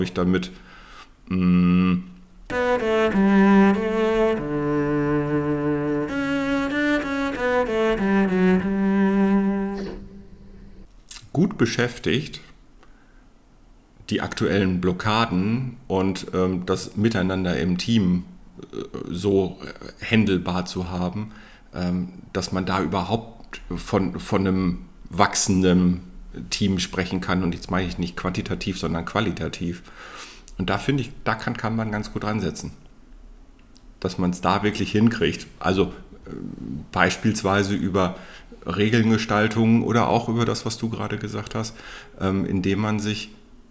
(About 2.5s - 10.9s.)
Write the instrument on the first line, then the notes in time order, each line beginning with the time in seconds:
cello
2.50 B3
2.80 A3
3.13 G3
3.74 A3
4.38 D3
6.08 C#4
6.70 D4
7.02 C#4
7.35 B3
7.66 A3
7.98 G3
8.28 F#3
8.60 G3